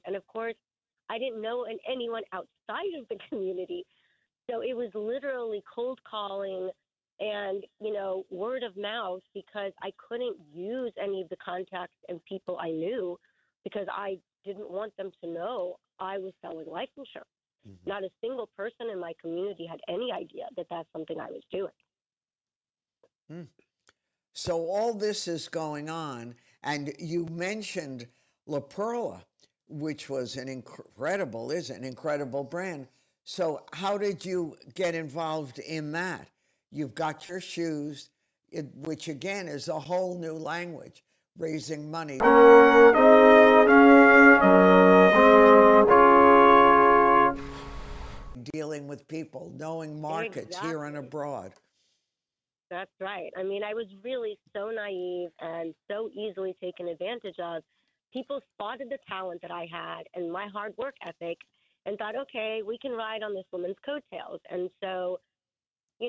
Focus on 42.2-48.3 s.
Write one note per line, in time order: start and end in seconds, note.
42.20 42.94 A#3
42.20 42.93 C#4
42.20 42.93 A#4
42.20 42.94 F#5
42.93 43.66 C4
42.93 43.66 D#4
42.93 44.40 G#4
42.93 43.67 D#5
43.66 45.12 C#4
43.66 44.40 C#4
43.66 44.40 F5
44.40 45.12 F#3
44.40 45.13 A#4
44.40 45.87 D#5
45.12 45.85 G#3
45.12 45.87 C4
45.12 47.33 G#4
45.87 47.33 C#3
45.87 47.35 F4
45.87 47.34 C#5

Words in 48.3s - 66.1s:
dealing with people, knowing markets exactly. here and abroad. That's right. I mean, I was really so naive and so easily taken advantage of. People spotted the talent that I had and my hard work ethic and thought, okay, we can ride on this woman's coattails. And so, you